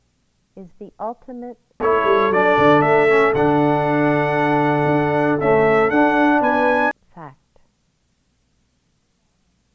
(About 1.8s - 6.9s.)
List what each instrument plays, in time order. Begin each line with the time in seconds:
1.80 tuba A3, trombone E4, horn A4, trumpet C#5
2.04 tuba G3
2.29 tuba F#3, trombone D4, trumpet D5
2.58 tuba D3
2.81 tuba A3, trumpet E5
3.08 trombone C#4
3.34 tuba D3, trombone D4, trumpet F#5
4.85 tuba D4
5.40 trombone A3, tuba C#4, trumpet E5
5.90 tuba D4, trombone D4, trumpet F#5
6.40 tuba B3, horn B4, trumpet G#5